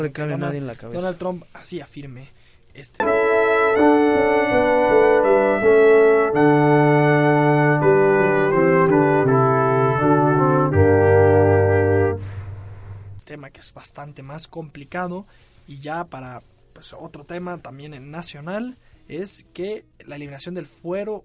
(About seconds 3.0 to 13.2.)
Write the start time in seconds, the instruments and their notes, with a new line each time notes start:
3.00 tuba C#4, trombone E4, horn A4, trumpet E5
3.76 tuba D4, trombone D4, trumpet F#5
4.14 tuba C#4
4.50 tuba B3, horn B4
4.89 tuba A3
5.23 tuba G3, trumpet E5
5.61 tuba A3, trombone C#4, horn A4
6.32 tuba D3, trombone D4, trumpet F#5
7.81 tuba G3, horn G4, trumpet B4
8.18 tuba F#3
8.51 tuba E3, trombone C4, trumpet C5
8.87 tuba D3, trombone D4, trumpet B4
9.23 tuba C3, trombone E4, trumpet A4
9.98 tuba D3, trombone D4, horn F#4
10.37 trombone C4
10.70 tuba G2, trombone A#3, horn D4, trumpet G4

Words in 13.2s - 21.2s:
tema que es bastante más complicado. Y ya para pues, otro tema también en nacional es que la eliminación del fuero